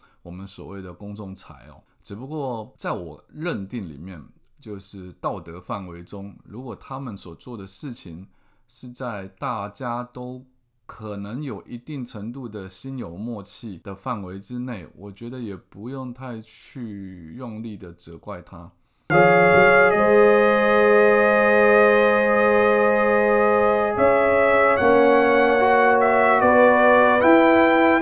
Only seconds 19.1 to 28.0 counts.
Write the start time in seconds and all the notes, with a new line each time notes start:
19.10 F3 G#4 C#5 F5
19.54 F#3
19.90 G#3 C5 D#5
23.96 C#4 C#5 E5
24.76 A#3 C#4 F#5
25.60 F#4
26.00 E5
26.40 B3 B4 D5
27.20 E4 G5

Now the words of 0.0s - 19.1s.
我们所谓的公众财哦。只不过在我认定里面，就是道德范围中，如果他们所做的事情是在大家都。可能有一定程度的心有默契的范围之内，我觉得也不用太去用力的责怪他。